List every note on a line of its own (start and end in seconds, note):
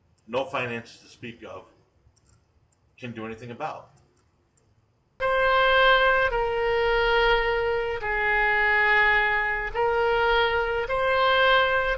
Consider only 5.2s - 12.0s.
5.20 6.30 C5
6.30 8.00 A#4
8.01 9.71 G#4
9.74 10.87 A#4
10.88 11.97 C5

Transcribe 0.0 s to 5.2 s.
no finances to speak of can do anything about.